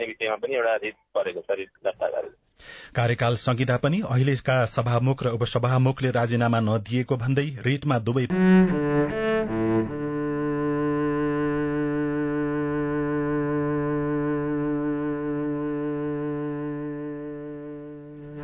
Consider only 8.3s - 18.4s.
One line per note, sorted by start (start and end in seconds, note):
8.30 8.69 F#3
8.70 9.09 D3
9.09 9.47 A3
9.47 9.86 A2
9.87 18.44 D3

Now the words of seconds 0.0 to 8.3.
विषयमा पनि एउटा रिट गरेको छ रिट दर्ता गरेको कार्यकाल संहिता पनि अहिलेका सभामुख र उपसभामुखले राजीनामा नदिएको भन्दै रिटमा दुवै